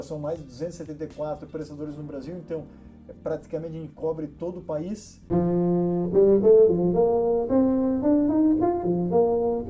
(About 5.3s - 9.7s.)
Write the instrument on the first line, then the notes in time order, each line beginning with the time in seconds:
tuba
5.30 F3
6.13 G3
6.42 A3
6.69 F3
6.93 A#3
7.49 C4
8.02 D4
8.29 D#4
8.61 F4
8.83 F3
9.11 A#3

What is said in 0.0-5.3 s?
são mais de 274 prestadores no Brasil, então é, praticamente a gente cobre todo o país